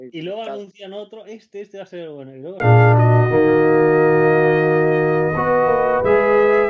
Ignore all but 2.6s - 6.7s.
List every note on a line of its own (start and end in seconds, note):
2.60 3.29 A#2
2.60 3.29 D4
2.60 2.95 G#4
2.60 2.94 F5
2.95 5.34 F#4
2.95 6.04 D#5
3.29 5.34 D#3
3.29 5.34 A#3
5.35 5.66 B3
5.35 6.04 F#4
5.35 6.69 B4
5.66 6.00 A#3
6.03 6.69 G#3
6.03 6.69 G#4
6.03 6.69 E5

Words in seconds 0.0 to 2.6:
Y luego anuncian otro, este, este va a ser el bueno. Y luego